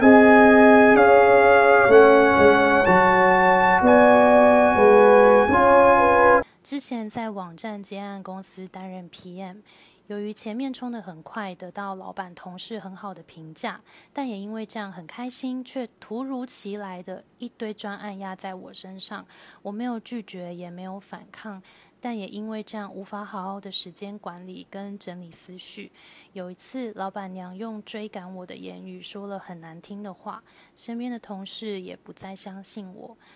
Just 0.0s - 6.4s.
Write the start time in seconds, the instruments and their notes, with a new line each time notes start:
0.00 tuba C4, trombone G#4, horn D#5, trumpet G#5
0.94 tuba C#4, horn C#5, trumpet F5
1.87 tuba A3, trombone C#4, trumpet F#5
2.37 tuba G#3
2.85 tuba F#3, trombone F#4, trumpet A5
3.81 tuba B3, horn D5, trumpet G#5
4.75 tuba G#3, horn B4
5.48 tuba C#4, trombone F4, horn C#5
5.97 horn B4